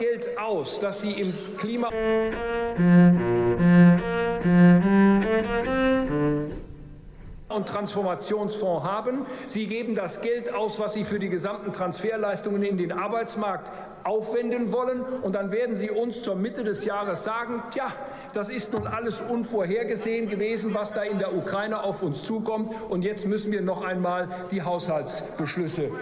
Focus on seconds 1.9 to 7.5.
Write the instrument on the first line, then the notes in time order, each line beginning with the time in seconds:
cello
1.90 A3
2.34 A#3
2.77 F3
3.16 A#2
3.57 F3
3.98 A#3
4.43 F3
4.81 G3
5.23 A3
5.44 A#3
5.65 C4
6.08 D3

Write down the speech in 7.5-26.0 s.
und Transformationsfonds haben. Sie geben das Geld aus, was Sie für die gesamten Transferleistungen in den Arbeitsmarkt aufwenden wollen. Und dann werden Sie uns zur Mitte des Jahres sagen, tja, das ist nun alles unvorhergesehen gewesen, was da in der Ukraine auf uns zukommt. Und jetzt müssen wir noch einmal die Haushaltsbeschlüsse